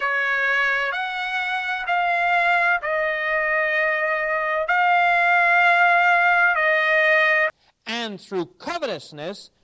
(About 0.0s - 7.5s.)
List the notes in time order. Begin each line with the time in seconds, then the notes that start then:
0.00 C#5
0.92 F#5
1.87 F5
2.81 D#5
4.67 F5
6.55 D#5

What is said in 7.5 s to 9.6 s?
And through covetousness